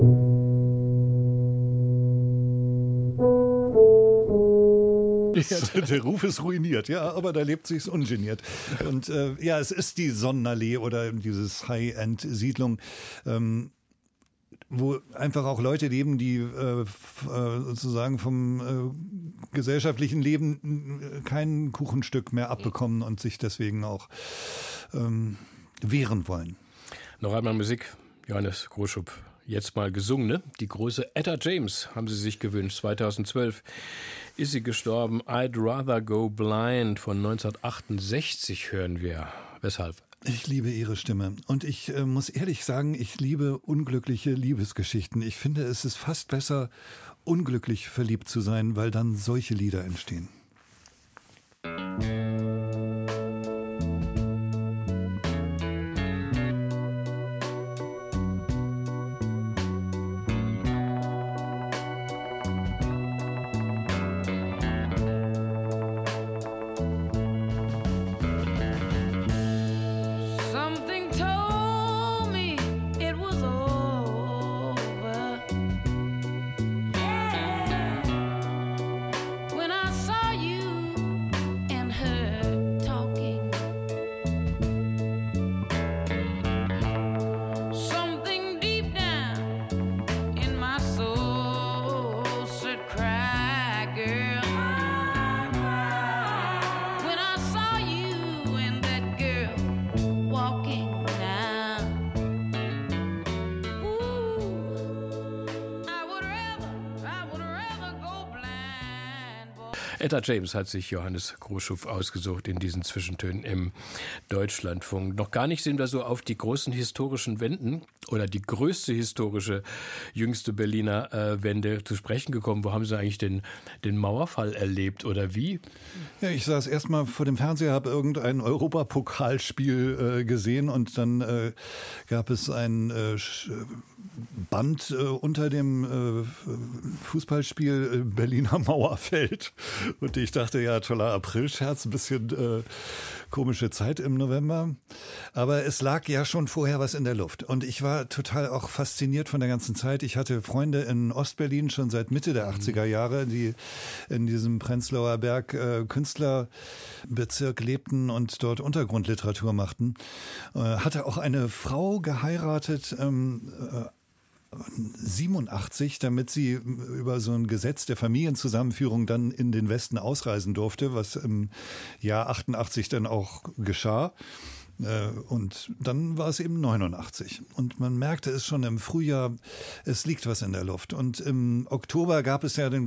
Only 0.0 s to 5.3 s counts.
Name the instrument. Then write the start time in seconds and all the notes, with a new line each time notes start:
tuba
0.00 B2
3.18 B3
3.73 A3
4.28 G#3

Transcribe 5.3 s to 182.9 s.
ist, der Ruf, ist, ruiniert, ja, aber da lebt sich's ungeniert. Und äh, ja, es ist die Sonnenallee oder dieses High-End-Siedlung. Ähm, wo einfach auch Leute leben, die äh, äh sozusagen vom äh, gesellschaftlichen Leben kein Kuchenstück mehr abbekommen und sich deswegen auch ähm, wehren wollen. Noch einmal Musik, Johannes Großschub jetzt mal gesungen. Ne? Die große Etta James haben sie sich gewünscht. 2012 ist sie gestorben. I'd Rather Go Blind von 1968 hören wir. Weshalb? Ich liebe ihre Stimme. Und ich äh, muss ehrlich sagen, ich liebe unglückliche Liebesgeschichten. Ich finde, es ist fast besser, unglücklich verliebt zu sein, weil dann solche Lieder entstehen. Etta James hat sich Johannes Großschupf ausgesucht in diesen Zwischentönen im Deutschlandfunk. Noch gar nicht sind wir so auf die großen historischen Wenden oder die größte historische jüngste Berliner äh, Wende zu sprechen gekommen. Wo haben Sie eigentlich den, den Mauerfall erlebt oder wie? Ja, ich saß erstmal vor dem Fernseher, habe irgendein Europapokalspiel äh, gesehen und dann äh, gab es ein äh, Band äh, unter dem äh, Fußballspiel äh, Berliner Mauerfeld. Und ich dachte, ja, toller Aprilscherz, ein bisschen äh, komische Zeit im November. Aber es lag ja schon vorher was in der Luft. Und ich war total auch fasziniert von der ganzen Zeit. Ich hatte Freunde in Ostberlin schon seit Mitte der 80er mhm. Jahre, die in diesem Prenzlauer Berg äh, Künstlerbezirk lebten und dort Untergrundliteratur machten. Äh, hatte auch eine Frau geheiratet, ähm, äh, 87, damit sie über so ein Gesetz der Familienzusammenführung dann in den Westen ausreisen durfte, was im Jahr 88 dann auch geschah. Äh, und dann war es eben 89. Und man merkte es schon im Frühjahr, es liegt was in der Luft. Und im Oktober gab es ja dann